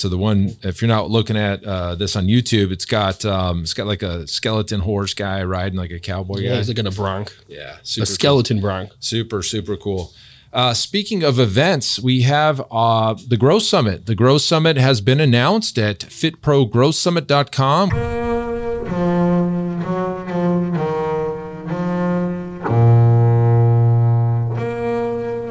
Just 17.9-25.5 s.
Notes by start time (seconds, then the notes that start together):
17.91 A#3
18.87 F3
19.83 F#3
20.29 F3
20.76 D#3
21.69 F3
22.67 A#2
24.57 A#3